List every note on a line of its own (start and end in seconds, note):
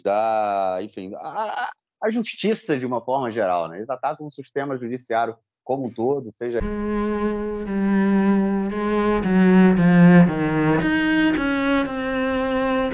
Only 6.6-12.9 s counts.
6.60 7.65 G#3
7.65 8.70 G3
8.70 9.23 G#3
9.24 9.76 F#3
9.77 10.27 F3
10.27 10.80 D#3
10.81 11.34 D#4
11.37 11.86 C#4
11.86 12.91 C4